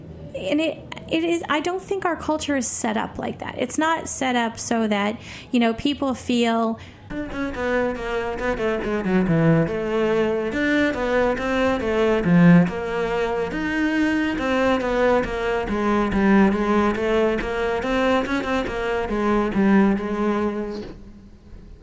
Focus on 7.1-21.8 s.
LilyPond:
\new Staff \with { instrumentName = "cello" } { \time 4/4 \tempo 4 = 140 d'8 cis'8 b4 ais4 b8 a8 | gis8 fis8 e4 a2 | d'4 b4 c'4 a4 | f4 ais2 dis'4~ |
dis'4 c'4 b4 ais4 | gis4 g4 gis4 a4 | ais4 c'4 cis'8 c'8 ais4 | gis4 g4 gis2 | }